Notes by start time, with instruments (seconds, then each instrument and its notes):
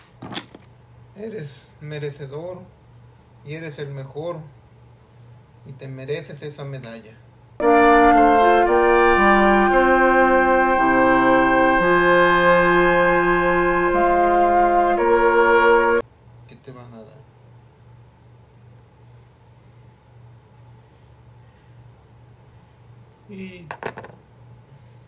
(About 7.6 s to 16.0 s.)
7.60 bassoon A#3, clarinet D4, oboe D5, flute F5
8.12 bassoon A3, oboe C5
8.40 clarinet F4
8.65 bassoon A#3, oboe D5, flute G5
9.16 bassoon G3
9.70 bassoon C4, oboe C5
10.77 bassoon C3, clarinet E4
11.79 bassoon F3, clarinet F4, flute G#5
13.93 bassoon G#3, flute F5
14.97 bassoon A#3, oboe A#4, flute C#5